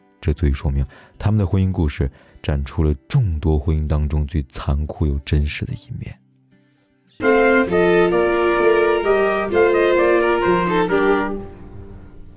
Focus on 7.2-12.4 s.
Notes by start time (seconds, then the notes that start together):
7.20 A3 C4 C5 F5
7.66 F3 F4 A4 D#5
8.11 A#3 A#4 D5
8.58 A3
9.02 G3 G4 D#5
9.49 A3 F4 C5 F5
9.72 D#5
9.96 A#3 D5
10.20 A#4
10.41 F3 C5
10.66 D#4 A4
10.88 G3 D4 G4 A#4